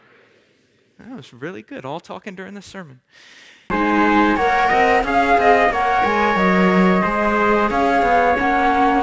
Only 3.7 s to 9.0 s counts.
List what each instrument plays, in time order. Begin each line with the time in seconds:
3.70 cello G#3, viola D#4, trumpet C5, flute G#5
4.36 cello A#3, viola A#4, trumpet C#5, flute F#5
4.68 cello C4, trumpet D#5
5.03 cello C#4, viola G#4, flute F5, trumpet F5
5.37 cello C4, trumpet D#5
5.68 cello A#3, viola A#4, trumpet C#5, flute F#5
6.04 cello G#3, flute G#5
6.35 cello F#3, flute D#5
7.02 cello G#3, viola G#4, trumpet C5
7.69 cello C#4, trumpet C#5, flute F5
8.02 cello B3
8.35 cello A#3, viola C#4, flute F#5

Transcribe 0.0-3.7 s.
That was really good. All talking during the sermon